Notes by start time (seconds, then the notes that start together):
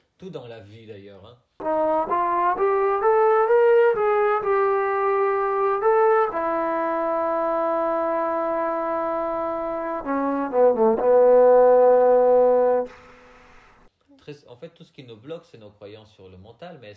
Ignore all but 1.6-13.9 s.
1.60 D#4
2.09 F4
2.57 G4
3.01 A4
3.47 A#4
3.95 G#4
4.42 G4
5.81 A4
6.31 E4
10.04 C#4
10.50 B3
10.74 A3
10.98 B3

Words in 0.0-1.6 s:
tout dans la vie d'ailleurs. Hein.